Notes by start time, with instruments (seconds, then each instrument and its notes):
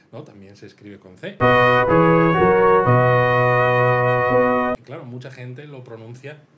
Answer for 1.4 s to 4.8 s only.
1.40 tuba B2, trombone F#4, horn B4, trumpet D#5
1.88 tuba E3, trombone G#4, trumpet C#5
2.33 tuba F#3, trombone F#4, horn A#4
2.83 tuba B2, horn B4, trumpet D#5
4.29 tuba B3